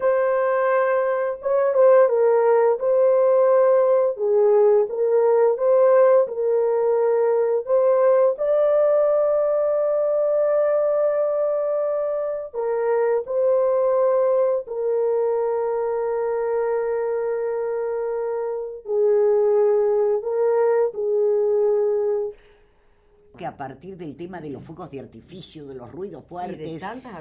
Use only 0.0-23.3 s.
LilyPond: \new Staff \with { instrumentName = "horn" } { \time 4/4 \tempo 4 = 86 c''2 cis''8 c''8 ais'4 | c''2 gis'4 ais'4 | c''4 ais'2 c''4 | d''1~ |
d''2 ais'4 c''4~ | c''4 ais'2.~ | ais'2. gis'4~ | gis'4 ais'4 gis'2 | }